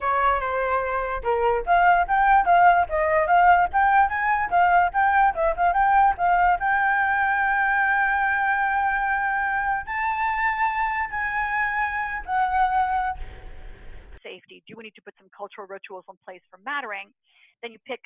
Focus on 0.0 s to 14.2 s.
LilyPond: \new Staff \with { instrumentName = "flute" } { \time 4/4 \tempo 4 = 146 cis''4 c''2 ais'4 | f''4 g''4 f''4 dis''4 | f''4 g''4 gis''4 f''4 | g''4 e''8 f''8 g''4 f''4 |
g''1~ | g''1 | a''2. gis''4~ | gis''4.~ gis''16 fis''2~ fis''16 | }